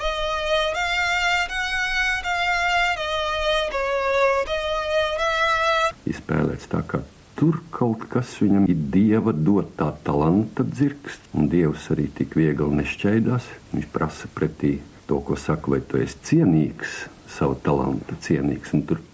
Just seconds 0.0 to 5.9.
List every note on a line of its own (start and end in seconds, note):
0.00 0.74 D#5
0.74 1.48 F5
1.48 2.22 F#5
2.23 2.96 F5
2.96 3.70 D#5
3.71 4.45 C#5
4.46 5.18 D#5
5.18 5.91 E5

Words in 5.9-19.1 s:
Izspēlēts tā, kā tur kaut kas viņam ir dieva dotā talanta dzirksts, un dievs arī tik viegli nešķaidās. Viņš prasa pretī to, ko saka, vai tu esi cienīgs, savu talantu cienīgs, un tur